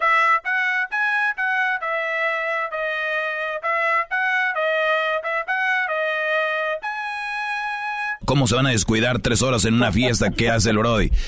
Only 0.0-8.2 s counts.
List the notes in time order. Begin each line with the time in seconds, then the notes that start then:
0.00 E5
0.44 F#5
0.90 G#5
1.36 F#5
1.81 E5
2.71 D#5
3.62 E5
4.10 F#5
4.54 D#5
5.23 E5
5.47 F#5
5.88 D#5
6.82 G#5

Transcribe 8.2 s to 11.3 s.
¿Cómo se van a descuidar tres horas en una fiesta? ¿Qué hace el Brody?